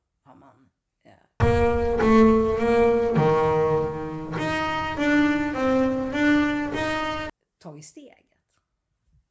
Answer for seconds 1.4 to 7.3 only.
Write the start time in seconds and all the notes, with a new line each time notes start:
1.40 A#3
2.01 A3
2.59 A#3
3.16 D#3
4.38 D#4
4.97 D4
5.54 C4
6.13 D4
6.73 D#4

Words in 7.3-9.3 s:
tagit steget.